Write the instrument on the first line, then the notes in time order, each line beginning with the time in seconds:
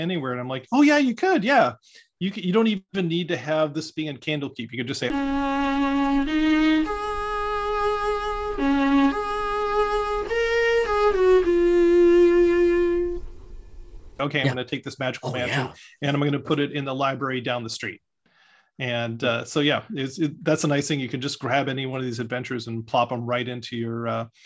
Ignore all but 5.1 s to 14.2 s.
viola
5.10 C#4
6.26 D#4
6.85 G#4
8.58 C#4
9.11 G#4
10.29 A#4
10.86 G#4
11.14 F#4
11.44 F4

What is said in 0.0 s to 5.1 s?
anywhere and i'm like oh yeah you could yeah you, you don't even need to have this being in candlekeep you could just say